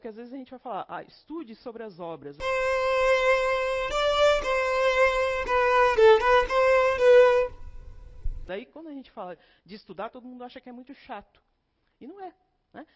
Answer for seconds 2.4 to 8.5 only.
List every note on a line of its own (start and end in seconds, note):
2.40 3.90 C5
3.90 4.41 D5
4.43 5.44 C5
5.46 5.96 B4
5.96 6.20 A4
6.20 6.45 B4
6.48 6.98 C5
6.98 7.49 B4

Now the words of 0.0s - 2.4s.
porque às vezes a gente vai falar, ah, estude sobre as obras.